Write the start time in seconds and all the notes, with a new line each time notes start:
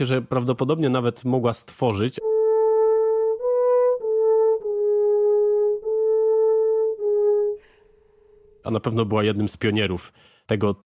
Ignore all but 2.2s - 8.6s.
2.20 A4
3.39 B4
4.00 A4
4.61 G#4
5.82 A4
6.98 G#4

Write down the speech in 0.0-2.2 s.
że prawdopodobnie nawet mogła stworzyć,